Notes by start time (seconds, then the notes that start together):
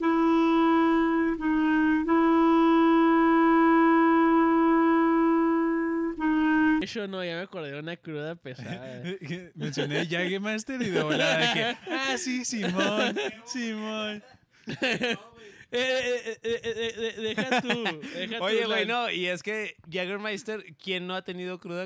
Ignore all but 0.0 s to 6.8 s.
0.00 E4
1.37 D#4
2.05 E4
6.17 D#4